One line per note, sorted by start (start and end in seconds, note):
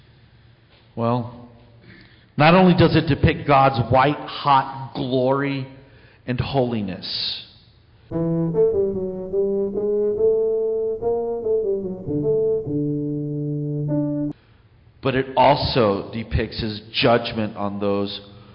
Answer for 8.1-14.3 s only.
8.11 8.52 E3
8.54 8.72 A3
8.72 8.93 G3
8.93 9.31 F#3
9.31 9.72 G3
9.75 10.16 G#3
10.17 10.99 A3
11.01 11.42 A#3
11.42 11.63 A3
11.63 11.82 G3
11.82 12.03 F#3
12.06 12.22 D3
12.22 12.63 A3
12.66 13.87 D3
13.87 14.29 D4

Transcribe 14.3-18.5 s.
but it also depicts his judgment on those